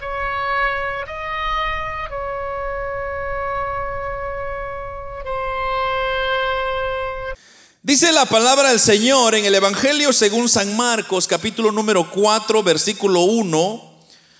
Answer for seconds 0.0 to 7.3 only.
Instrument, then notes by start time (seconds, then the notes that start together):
oboe
0.00 C#5
1.06 D#5
2.10 C#5
5.24 C5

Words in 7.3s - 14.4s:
Dice la palabra del Señor en el Evangelio según San Marcos, capítulo número 4, versículo 1.